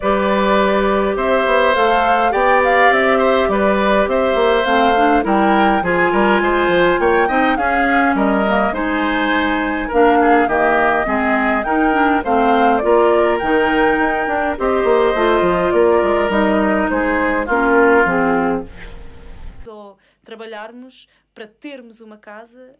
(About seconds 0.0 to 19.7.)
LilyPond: <<
  \new Staff \with { instrumentName = "flute" } { \time 4/4 \tempo 4 = 103 d''2 e''4 f''4 | g''8 f''8 e''4 d''4 e''4 | f''4 g''4 gis''2 | g''4 f''4 dis''4 gis''4~ |
gis''4 f''4 dis''2 | g''4 f''4 d''4 g''4~ | g''4 dis''2 d''4 | dis''4 c''4 ais'4 gis'4 | }
  \new Staff \with { instrumentName = "oboe" } { \time 4/4 b'2 c''2 | d''4. c''8 b'4 c''4~ | c''4 ais'4 gis'8 ais'8 c''4 | cis''8 dis''8 gis'4 ais'4 c''4~ |
c''4 ais'8 gis'8 g'4 gis'4 | ais'4 c''4 ais'2~ | ais'4 c''2 ais'4~ | ais'4 gis'4 f'2 | }
  \new Staff \with { instrumentName = "clarinet" } { \time 4/4 g'2. a'4 | g'1 | c'8 d'8 e'4 f'2~ | f'8 dis'8 cis'4. ais8 dis'4~ |
dis'4 d'4 ais4 c'4 | dis'8 d'8 c'4 f'4 dis'4~ | dis'8 d'8 g'4 f'2 | dis'2 cis'4 c'4 | }
  \new Staff \with { instrumentName = "bassoon" } { \time 4/4 g2 c'8 b8 a4 | b4 c'4 g4 c'8 ais8 | a4 g4 f8 g8 gis8 f8 | ais8 c'8 cis'4 g4 gis4~ |
gis4 ais4 dis4 gis4 | dis'4 a4 ais4 dis4 | dis'8 d'8 c'8 ais8 a8 f8 ais8 gis8 | g4 gis4 ais4 f4 | }
>>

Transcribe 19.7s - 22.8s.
ou trabalharmos para termos uma casa